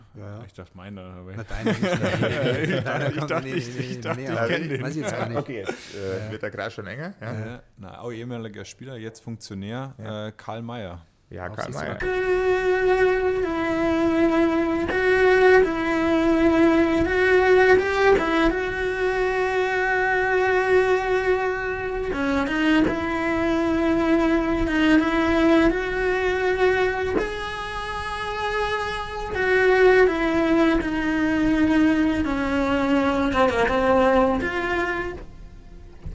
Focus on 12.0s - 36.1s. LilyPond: \new Staff \with { instrumentName = "cello" } { \time 4/4 \tempo 4 = 83 fis'2 e'2 | fis'4 e'2 fis'4 | g'8 e'8 fis'2.~ | fis'2 cis'8 dis'8 e'4~ |
e'4. dis'8 e'4 fis'4~ | fis'4 gis'2. | fis'4 e'4 dis'2 | cis'4. c'16 ais16 c'4 f'4 | }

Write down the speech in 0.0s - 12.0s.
Ja, ja. Ich dachte meiner. Aber Na, deiner nicht. ich dachte, ich, ich, dachte, ich kenne den. Weiß ich jetzt gar nicht. Okay, jetzt äh, wird der Kreis schon enger. Ja. Ja. Na, auch ehemaliger Spieler, jetzt Funktionär, äh, Karl Mayer. Ja, Karl Mayer.